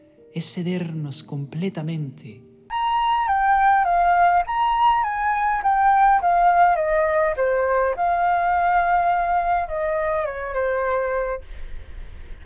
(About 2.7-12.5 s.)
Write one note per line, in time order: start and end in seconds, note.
2.70 3.27 A#5
3.27 3.84 G5
3.84 4.43 F5
4.46 5.03 A#5
5.03 5.61 G#5
5.63 6.21 G5
6.21 6.76 F5
6.76 7.34 D#5
7.36 7.95 C5
7.96 9.68 F5
9.68 10.25 D#5
10.25 10.53 C#5
10.53 11.41 C5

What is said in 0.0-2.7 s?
es cedernos completamente